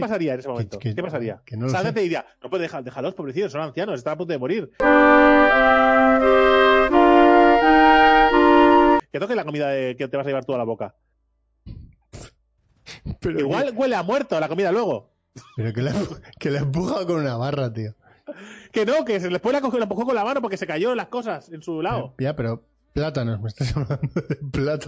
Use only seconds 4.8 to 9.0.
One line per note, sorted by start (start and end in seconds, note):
4.80 5.50 B3
4.80 5.50 D4
4.80 6.20 G4
4.80 5.50 D5
5.50 6.20 C4
5.50 6.89 C4
5.50 6.19 E5
6.19 6.88 G4
6.19 6.91 C5
6.19 6.89 D#5
6.88 7.58 D4
6.88 7.58 F4
6.88 9.00 A#4
6.88 7.60 F5
7.60 8.31 D#4
7.60 8.29 D#4
7.60 8.30 G5
8.29 9.00 D4
8.29 8.98 F4
8.29 9.00 A#5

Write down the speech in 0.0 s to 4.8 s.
¿Qué pasaría en ese momento? que- ¿Qué pasaría? que no sé. te diría, no puedes dejar, déjalos, pobrecitos, son ancianos, están a punto de morir.